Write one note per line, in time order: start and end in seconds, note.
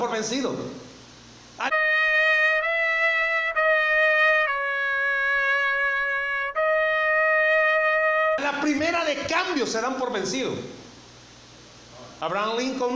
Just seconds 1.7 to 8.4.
1.70 2.61 D#5
2.61 3.53 E5
3.55 4.47 D#5
4.47 6.54 C#5
6.55 8.38 D#5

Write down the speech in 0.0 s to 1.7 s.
por vencido. A